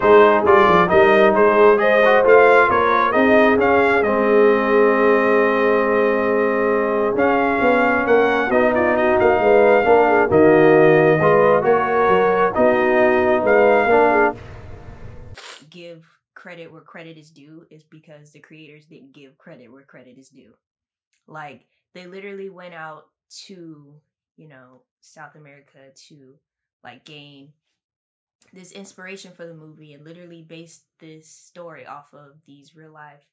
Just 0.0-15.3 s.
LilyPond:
<<
  \new Staff \with { instrumentName = "trumpet" } { \time 4/4 \tempo 4 = 134 c''4 d''4 dis''4 c''4 | dis''4 f''4 cis''4 dis''4 | f''4 dis''2.~ | dis''1 |
f''2 fis''4 dis''8 d''8 | dis''8 f''2~ f''8 dis''4~ | dis''2 cis''2 | dis''2 f''2 | }
  \new Staff \with { instrumentName = "horn" } { \time 4/4 gis'2 ais'4 gis'4 | c''2 ais'4 gis'4~ | gis'1~ | gis'1~ |
gis'2 ais'4 fis'8 f'8 | fis'4 b'4 ais'8 gis'8 fis'4~ | fis'4 b'4 ais'2 | fis'2 b'4 ais'8 gis'8 | }
  \new Staff \with { instrumentName = "trombone" } { \time 4/4 dis'4 f'4 dis'2 | gis'8 fis'8 f'2 dis'4 | cis'4 c'2.~ | c'1 |
cis'2. dis'4~ | dis'2 d'4 ais4~ | ais4 f'4 fis'2 | dis'2. d'4 | }
  \new Staff \with { instrumentName = "tuba" } { \time 4/4 gis4 g8 f8 g4 gis4~ | gis4 a4 ais4 c'4 | cis'4 gis2.~ | gis1 |
cis'4 b4 ais4 b4~ | b8 ais8 gis4 ais4 dis4~ | dis4 gis4 ais4 fis4 | b2 gis4 ais4 | }
>>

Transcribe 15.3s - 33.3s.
give credit where credit is due is because the creators didn't give credit where credit is due. Like they literally went out to, you know, South America to like gain this inspiration for the movie and literally based this story off of these real life